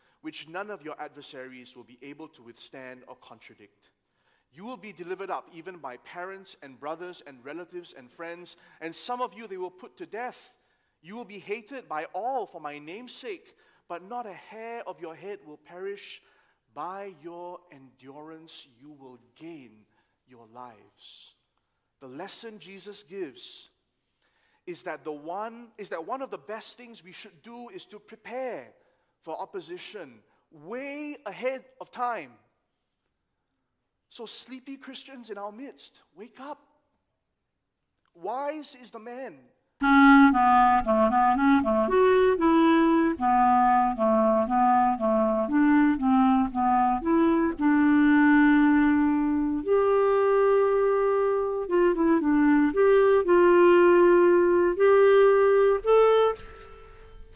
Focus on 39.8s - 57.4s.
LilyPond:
\new Staff \with { instrumentName = "clarinet" } { \time 4/4 \tempo 4 = 116 cis'4 b4 a8 b8 cis'8 a8 | fis'4 e'4. b4. | a4 b4 a4 d'4 | c'4 b4 e'4 d'4~ |
d'2. g'4~ | g'2. f'8 e'8 | d'4 g'4 f'2~ | f'4 g'2 a'4 | }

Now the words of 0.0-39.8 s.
which none of your adversaries will be able to withstand or contradict. You will be delivered up even by parents and brothers and relatives and friends, and some of you they will put to death. You will be hated by all for my name's sake, but not a hair of your head will perish. By your endurance, you will gain your lives. The lesson Jesus gives is that the one is that one of the best things we should do is to prepare for opposition way ahead of time. So sleepy Christians in our midst, wake up. Wise is the man